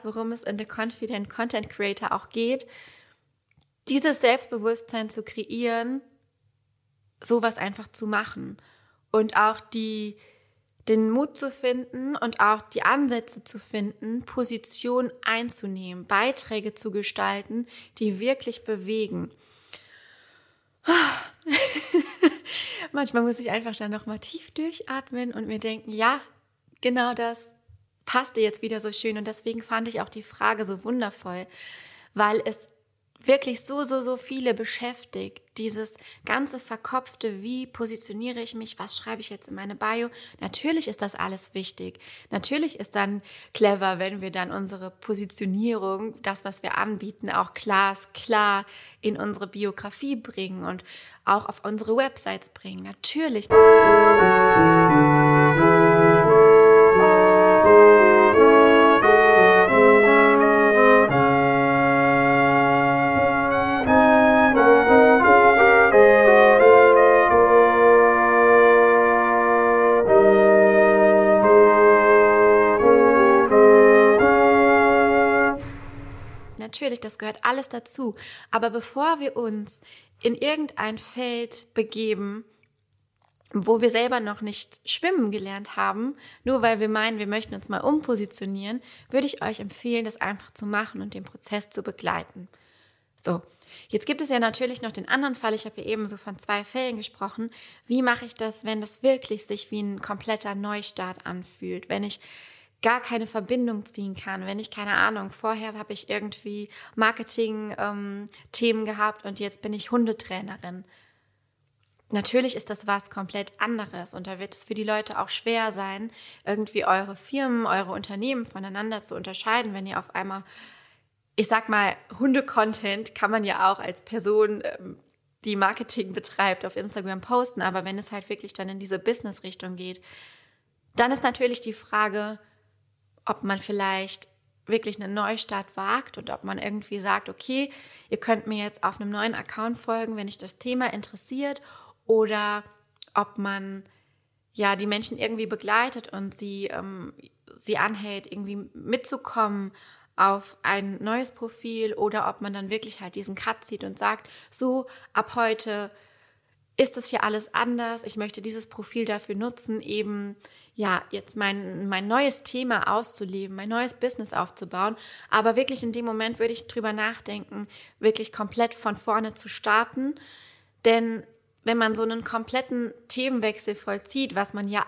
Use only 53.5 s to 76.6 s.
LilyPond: <<
  \new Staff \with { instrumentName = "trumpet" } { \time 4/4 \tempo 4 = 87 cis''2 b'2 | cis''2 c''4 cis''4 | dis''4 e''4 dis''4 f''4~ | f''2~ f''8 fis''8 gis''4 |
fis''4 f''4 dis''4 f''8 dis''8 | d''1 | dis''2 c''2 | cis''4 dis''4 f''2 | }
  \new Staff \with { instrumentName = "horn" } { \time 4/4 a'2. gis'4 | a'2 gis'8 fis'8 e'4 | a'4 gis'2.~ | gis'1 |
ais'4 gis'8 ais'8 c''2 | ais'1~ | ais'2 gis'2~ | gis'8 g'8 gis'2. | }
  \new Staff \with { instrumentName = "trombone" } { \time 4/4 e'4 fis'2 e'4~ | e'4 dis'2 cis'4 | fis'4 c'8 cis'4 c'8 cis'4~ | cis'2. dis'4 |
cis'8 dis'8 f'8 g'8 gis'8 fis'8 f'4~ | f'1 | dis'1 | cis'4 c'4 cis'2 | }
  \new Staff \with { instrumentName = "tuba" } { \time 4/4 a8 gis8 fis8 e8 d4 e4 | a4 fis4 gis4 a4 | gis8 fis8 gis2 cis4~ | cis2 cis'4 c'4 |
ais8 c'8 cis'4 gis4 a4 | ais1 | g2 gis2 | ais4 gis4 cis'2 | }
>>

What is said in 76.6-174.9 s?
natürlich, das gehört alles dazu. Aber bevor wir uns in irgendein Feld begeben, wo wir selber noch nicht schwimmen gelernt haben, nur weil wir meinen, wir möchten uns mal umpositionieren, würde ich euch empfehlen, das einfach zu machen und den Prozess zu begleiten. So, jetzt gibt es ja natürlich noch den anderen Fall, ich habe ja eben so von zwei Fällen gesprochen. Wie mache ich das, wenn das wirklich sich wie ein kompletter Neustart anfühlt, wenn ich gar keine Verbindung ziehen kann, wenn ich keine Ahnung, vorher habe ich irgendwie Marketing-Themen ähm, gehabt und jetzt bin ich Hundetrainerin Natürlich ist das was komplett anderes und da wird es für die Leute auch schwer sein, irgendwie eure Firmen, eure Unternehmen voneinander zu unterscheiden, wenn ihr auf einmal, ich sag mal, Hunde-Content kann man ja auch als Person, ähm, die Marketing betreibt, auf Instagram posten, aber wenn es halt wirklich dann in diese Business-Richtung geht, dann ist natürlich die Frage, ob man vielleicht wirklich einen Neustart wagt und ob man irgendwie sagt, okay, ihr könnt mir jetzt auf einem neuen Account folgen, wenn euch das Thema interessiert oder ob man ja die Menschen irgendwie begleitet und sie, ähm, sie anhält, irgendwie mitzukommen auf ein neues Profil oder ob man dann wirklich halt diesen Cut zieht und sagt, so ab heute ist es hier alles anders. Ich möchte dieses Profil dafür nutzen, eben ja jetzt mein mein neues Thema auszuleben, mein neues Business aufzubauen. Aber wirklich in dem Moment würde ich drüber nachdenken, wirklich komplett von vorne zu starten, denn wenn man so einen kompletten Themenwechsel vollzieht, was man ja